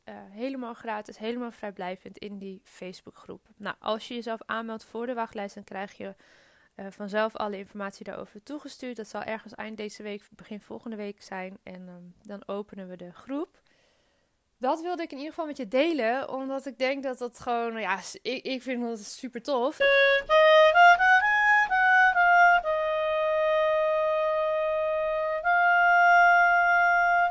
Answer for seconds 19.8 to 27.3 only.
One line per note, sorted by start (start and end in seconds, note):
19.80 20.23 C#5
20.28 20.73 D#5
20.73 20.97 F5
20.98 21.21 F#5
21.21 21.67 G#5
21.68 22.13 F#5
22.13 22.60 F5
22.63 25.43 D#5
25.43 27.30 F5